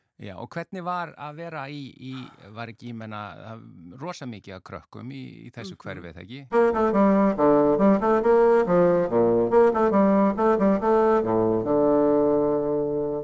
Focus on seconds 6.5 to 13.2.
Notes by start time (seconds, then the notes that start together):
6.51 A#3
6.73 A3
6.92 G3
7.36 D3
7.78 G3
8.00 A3
8.22 A#3
8.66 F3
9.09 A#2
9.50 A#3
9.73 A3
9.91 G3
10.36 A3
10.58 G3
10.80 A3
11.22 A2
11.64 D3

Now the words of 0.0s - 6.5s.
Já, og hvernig var að vera í, í var ekki, ég menna, rosa mikið að krökkum í, í þessu mm -hmm. hverfið, ekki?